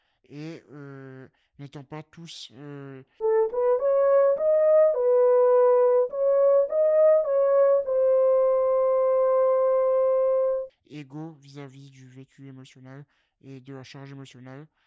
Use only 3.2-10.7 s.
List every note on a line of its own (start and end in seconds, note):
3.20 3.49 A4
3.52 3.78 B4
3.78 4.36 C#5
4.37 4.94 D#5
4.94 6.09 B4
6.09 6.67 C#5
6.69 7.24 D#5
7.24 7.82 C#5
7.85 10.70 C5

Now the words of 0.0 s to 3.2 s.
et euh, n'étant pas tous euh,